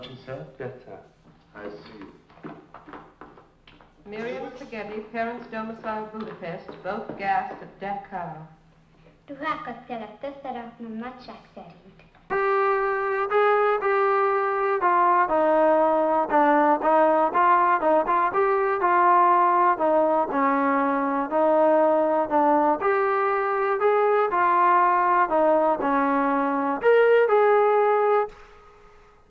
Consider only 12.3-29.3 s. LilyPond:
\new Staff \with { instrumentName = "trombone" } { \time 4/4 \tempo 4 = 120 g'2 gis'4 g'4~ | g'4 f'4 dis'2 | d'4 dis'4 f'4 dis'8 f'8 | g'4 f'2 dis'4 |
cis'2 dis'2 | d'4 g'2 gis'4 | f'2 dis'4 cis'4~ | cis'4 ais'4 gis'2 | }